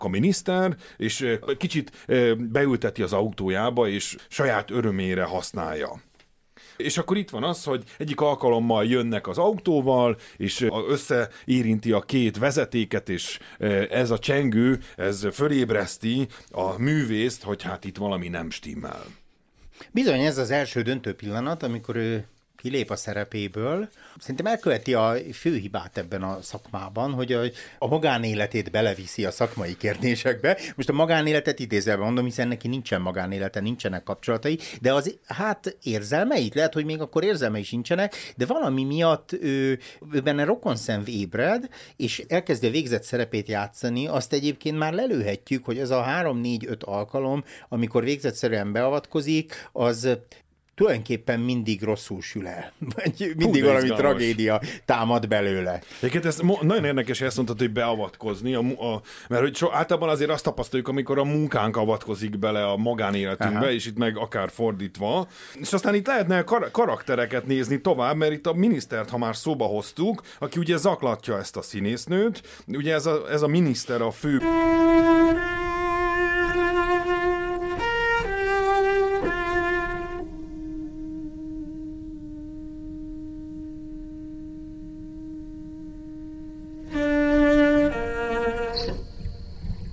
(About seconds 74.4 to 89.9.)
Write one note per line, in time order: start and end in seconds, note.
74.40 75.35 E4
75.35 77.77 F4
77.79 78.24 A#4
78.24 79.21 G4
79.25 80.19 F4
80.19 86.94 D#4
86.94 87.90 D4
87.90 88.87 A#3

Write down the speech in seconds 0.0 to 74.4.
a miniszter, és kicsit beülteti az autójába, és saját örömére használja. És akkor itt van az, hogy egyik alkalommal jönnek az autóval, és összeérinti a két vezetéket, és ez a csengő, ez fölébreszti a művészt, hogy hát itt valami nem stimmel. Bizony ez az első döntő pillanat, amikor ő kilép a szerepéből. Szerintem elköveti a főhibát ebben a szakmában, hogy a, magánéletét beleviszi a szakmai kérdésekbe. Most a magánéletet idézelve mondom, hiszen neki nincsen magánélete, nincsenek kapcsolatai, de az hát érzelmeit, lehet, hogy még akkor érzelmei sincsenek, de valami miatt ő, ő benne rokonszenv ébred, és elkezdi a végzett szerepét játszani, azt egyébként már lelőhetjük, hogy ez a három-négy-öt alkalom, amikor végzetszerűen beavatkozik, az tulajdonképpen mindig rosszul sül el. Vagy mindig Hú, valami izgalmas. tragédia támad belőle. Egyébként ez nagyon érdekes, hogy ezt mondtad, hogy beavatkozni, a, a, mert hogy so, általában azért azt tapasztaljuk, amikor a munkánk avatkozik bele a magánéletünkbe, Aha. és itt meg akár fordítva. És aztán itt lehetne kar- karaktereket nézni tovább, mert itt a minisztert, ha már szóba hoztuk, aki ugye zaklatja ezt a színésznőt, ugye ez a, ez a miniszter a fő